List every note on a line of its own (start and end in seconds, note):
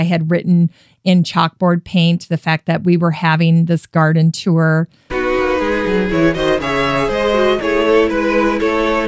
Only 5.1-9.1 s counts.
5.10 5.34 B3
5.10 6.09 D#4
5.10 5.59 F#4
5.10 6.09 B4
5.38 5.60 A#3
5.59 5.85 G#3
5.59 6.34 G#4
5.86 6.11 F#3
6.09 6.36 E3
6.09 6.34 E4
6.09 6.34 C#5
6.34 6.59 D#3
6.34 6.59 F#4
6.34 6.60 C5
6.34 6.59 D#5
6.59 7.08 C#3
6.59 7.33 G#4
6.59 7.07 C#5
6.59 7.11 E5
7.07 7.58 G#3
7.07 7.57 C5
7.07 7.61 D#5
7.33 7.58 F#4
7.60 8.10 A3
7.60 9.07 E4
7.60 7.85 G#4
7.60 8.08 C#5
7.85 8.09 A4
8.08 8.60 G#3
8.08 8.58 B4
8.08 8.59 B4
8.59 9.07 A3
8.59 9.07 A4
8.59 9.07 C#5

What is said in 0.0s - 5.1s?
had written in chalkboard paint the fact that we were having this garden tour